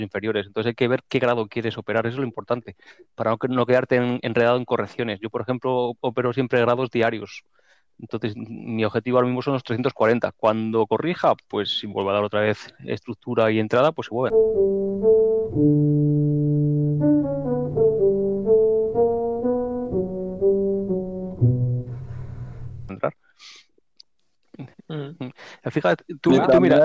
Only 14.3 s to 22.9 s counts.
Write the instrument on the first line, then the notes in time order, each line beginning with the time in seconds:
tuba
14.30 A3
14.54 G3
15.01 A3
15.55 D3
17.00 D4
17.22 C#4
17.44 B3
17.75 A3
17.98 G3
18.45 A3
18.94 A#3
19.42 B3
19.91 F#3
20.39 G3
20.87 F#3
21.40 B2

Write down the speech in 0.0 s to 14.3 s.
inferiores. Entonces hay que ver qué grado quieres operar. Eso es lo importante. Para no, que- no quedarte en- enredado en correcciones. Yo, por ejemplo, opero siempre grados diarios. Entonces, mi objetivo ahora mismo son los 340. Cuando corrija, pues si vuelvo a dar otra vez estructura y entrada, pues se vuelve